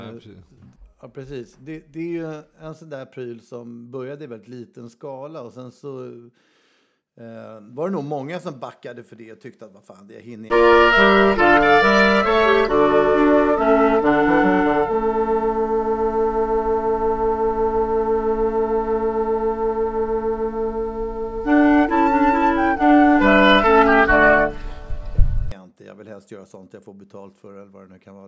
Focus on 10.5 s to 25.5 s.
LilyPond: <<
  \new Staff \with { instrumentName = "flute" } { \time 4/4 \tempo 4 = 137 d''4 e''4 f''4 e''4~ | e''4 d''2 e''4 | fis''2 e''2~ | e''1~ |
e''1~ | e''1~ | e''4 fis''4 a''4. g''8 | fis''4 e''2 d''4 | }
  \new Staff \with { instrumentName = "oboe" } { \time 4/4 ais'2 a'8 d''4. | cis''4 a'2.~ | a'1~ | a'1~ |
a'1~ | a'1~ | a'1~ | a'4 b'4 a'8 g'8 fis'4 | }
  \new Staff \with { instrumentName = "clarinet" } { \time 4/4 f'4 g'4 f'8 a'8 ais'4 | a'8 g'8 fis'2 cis'4 | d'2 cis'2~ | cis'1~ |
cis'1~ | cis'1~ | cis'4 d'4 e'8 d'8 e'4 | d'2 cis'4 a4 | }
  \new Staff \with { instrumentName = "bassoon" } { \time 4/4 ais4 g4 d4 g4 | a4 d4 d'4 a4 | d8 e8 fis8 d8 a2~ | a1~ |
a1~ | a1~ | a4 d'4 cis'2 | d'4 g4 a4 d4 | }
>>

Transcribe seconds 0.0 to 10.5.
ja precis. Ja, precis. Det, det är ju en sån där pryl som började i väldigt liten skala och sen så eh, var det nog många som backade för det och tyckte att vad fan, det hinner